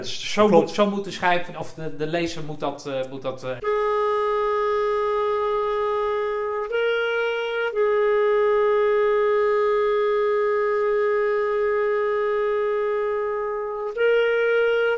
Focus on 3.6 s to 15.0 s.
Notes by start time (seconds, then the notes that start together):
3.62 G#4
6.70 A#4
7.72 G#4
13.95 A#4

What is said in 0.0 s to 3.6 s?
dat, zo, Klopt. moet, zo moet de schrijver, of de, de lezer moet dat, eh, moet dat eh,